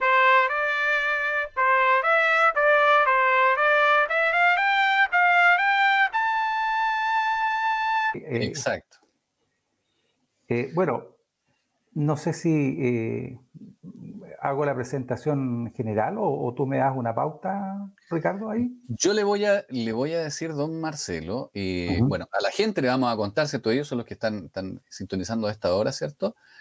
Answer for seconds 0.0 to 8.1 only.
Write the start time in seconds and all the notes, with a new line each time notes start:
0.00 C5
0.48 D5
1.56 C5
2.02 E5
2.55 D5
3.05 C5
3.56 D5
4.09 E5
4.32 F5
4.56 G5
5.11 F5
5.57 G5
6.12 A5